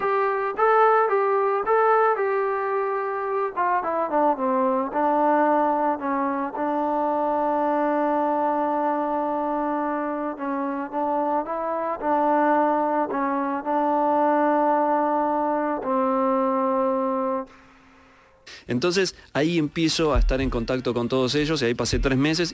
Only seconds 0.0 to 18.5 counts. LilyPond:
\new Staff \with { instrumentName = "trombone" } { \time 4/4 \tempo 4 = 110 g'4 a'4 g'4 a'4 | g'2~ g'8 f'8 e'8 d'8 | c'4 d'2 cis'4 | d'1~ |
d'2. cis'4 | d'4 e'4 d'2 | cis'4 d'2.~ | d'4 c'2. | }